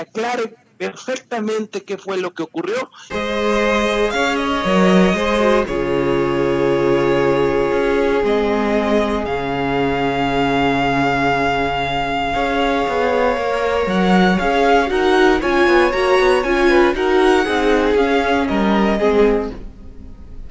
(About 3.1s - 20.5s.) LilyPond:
<<
  \new Staff \with { instrumentName = "violin" } { \time 4/4 \tempo 4 = 117 dis''2 f''8 dis''4.~ | dis''4 cis''2.~ | cis''2 dis''2 | f''1~ |
f''1~ | f''4 fis''4 f''4 fis''4 | gis''4 ais''4 gis''4 fis''4~ | fis''4 f''4 dis''2 | }
  \new Staff \with { instrumentName = "violin" } { \time 4/4 c''2 cis''2 | c''4 gis'2.~ | gis'1~ | gis'1~ |
gis'2 cis''2~ | cis''2. ais'4 | cis''2~ cis''8 b'8 ais'4 | gis'2 ais'4 gis'4 | }
  \new Staff \with { instrumentName = "viola" } { \time 4/4 gis'2. ais'4 | gis'8 fis'8 f'2.~ | f'2 c'2 | cis'1~ |
cis'2 gis'2 | ais'2 gis'4 fis'4 | f'4 fis'4 f'4 fis'4 | dis'4 cis'2 c'4 | }
  \new Staff \with { instrumentName = "cello" } { \time 4/4 gis2 cis'4 fis4 | gis4 cis2.~ | cis4 cis'4 gis2 | cis1~ |
cis2 cis'4 b4 | ais4 fis4 cis'4 dis'4 | cis'8 b8 ais8 b8 cis'4 dis'4 | c'4 cis'4 g4 gis4 | }
>>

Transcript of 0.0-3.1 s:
aclare perfectamente qué fue lo que ocurrió